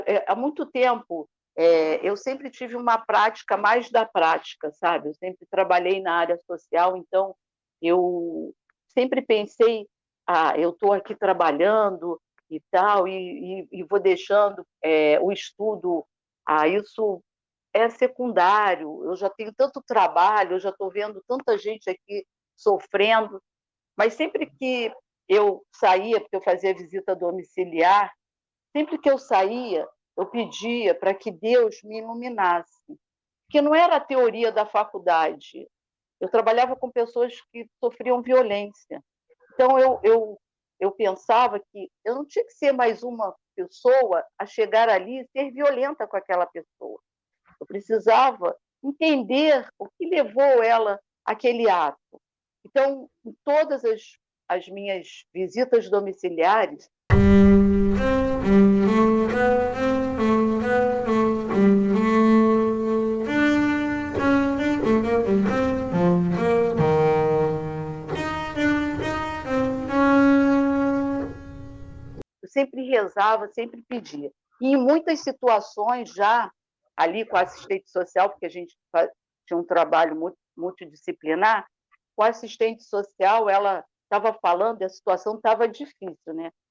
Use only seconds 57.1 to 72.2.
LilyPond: \new Staff \with { instrumentName = "double bass" } { \time 4/4 \tempo 4 = 136 g2 c'4 g4 | a4 b4 c'4 a4 | b4 a4 g4 a4~ | a2 d'2 |
cis'4 d'8 a8 ais8 g8 c'4 | f4 ais4 dis2~ | dis4 dis'4 d'4 dis'4 | c'4 cis'2. | }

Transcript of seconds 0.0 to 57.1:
É, há muito tempo é, eu sempre tive uma prática mais da prática, sabe? Eu sempre trabalhei na área social, então eu sempre pensei, ah, eu estou aqui trabalhando e tal, e, e, e vou deixando é, o estudo, ah, isso é secundário, eu já tenho tanto trabalho, eu já estou vendo tanta gente aqui sofrendo, mas sempre que eu saía, porque eu fazia visita domiciliar, sempre que eu saía, eu pedia para que Deus me iluminasse, porque não era a teoria da faculdade, eu trabalhava com pessoas que sofriam violência, então eu, eu, eu pensava que eu não tinha que ser mais uma pessoa a chegar ali e ser violenta com aquela pessoa. Eu precisava entender o que levou ela àquele ato. Então, em todas as, as minhas visitas domiciliares,